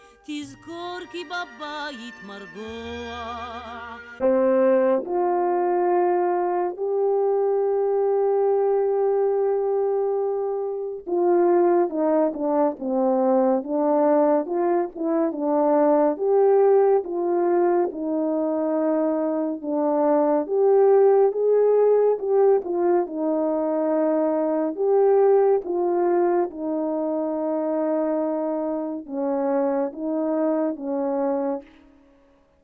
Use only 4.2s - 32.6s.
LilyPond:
\new Staff \with { instrumentName = "horn" } { \time 4/4 \tempo 4 = 70 c'4 f'2 g'4~ | g'1 | f'4 dis'8 d'8 c'4 d'4 | f'8 e'8 d'4 g'4 f'4 |
dis'2 d'4 g'4 | gis'4 g'8 f'8 dis'2 | g'4 f'4 dis'2~ | dis'4 cis'4 dis'4 cis'4 | }